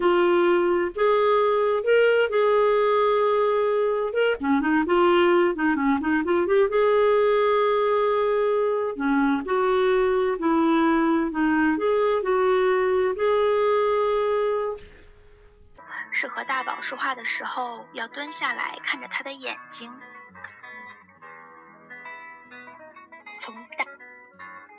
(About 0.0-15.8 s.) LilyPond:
\new Staff \with { instrumentName = "clarinet" } { \time 4/4 \tempo 4 = 130 f'2 gis'2 | ais'4 gis'2.~ | gis'4 ais'8 cis'8 dis'8 f'4. | dis'8 cis'8 dis'8 f'8 g'8 gis'4.~ |
gis'2.~ gis'8 cis'8~ | cis'8 fis'2 e'4.~ | e'8 dis'4 gis'4 fis'4.~ | fis'8 gis'2.~ gis'8 | }